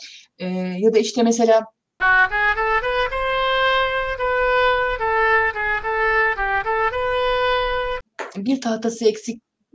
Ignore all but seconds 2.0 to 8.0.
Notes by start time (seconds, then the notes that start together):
2.00 F#4
2.30 G#4
2.55 A4
2.82 B4
3.11 C5
4.18 B4
4.99 A4
5.54 G#4
5.83 A4
6.36 G4
6.64 A4
6.91 B4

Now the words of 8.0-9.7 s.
bir tahtası eksik